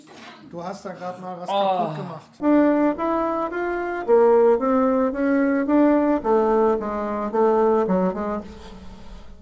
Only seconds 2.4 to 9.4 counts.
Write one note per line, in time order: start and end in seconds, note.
2.40 2.95 D4
2.97 3.51 E4
3.51 4.05 F4
4.06 4.58 A#3
4.58 5.12 C4
5.12 5.66 C#4
5.66 6.21 D4
6.23 6.77 A3
6.79 7.31 G#3
7.31 7.86 A3
7.87 8.13 F#3
8.13 8.40 G#3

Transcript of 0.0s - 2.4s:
Du hast da gerade mal was Oh. kaputt gemacht.